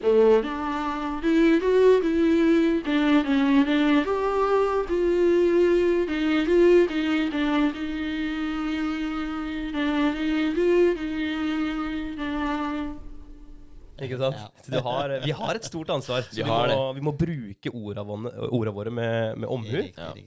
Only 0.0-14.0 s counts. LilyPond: \new Staff \with { instrumentName = "viola" } { \time 4/4 \tempo 4 = 148 a4 d'2 e'4 | fis'4 e'2 d'4 | cis'4 d'4 g'2 | f'2. dis'4 |
f'4 dis'4 d'4 dis'4~ | dis'1 | d'4 dis'4 f'4 dis'4~ | dis'2 d'2 | }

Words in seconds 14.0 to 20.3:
ikke sant? Ja. Du har, vi har et stort ansvar. Vi vi, har må, vi må bruke ordene våre, med, med omhu Riktig, Ja.